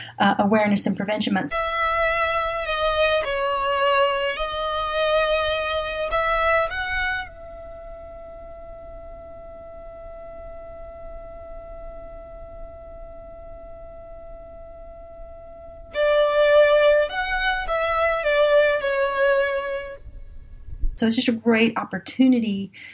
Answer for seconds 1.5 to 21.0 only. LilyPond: \new Staff \with { instrumentName = "violin" } { \time 4/4 \tempo 4 = 104 e''2 dis''4 cis''4~ | cis''4 dis''2. | e''4 fis''4 e''2~ | e''1~ |
e''1~ | e''1~ | e''4 d''2 fis''4 | e''4 d''4 cis''2 | }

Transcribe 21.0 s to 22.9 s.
So it's just a great opportunity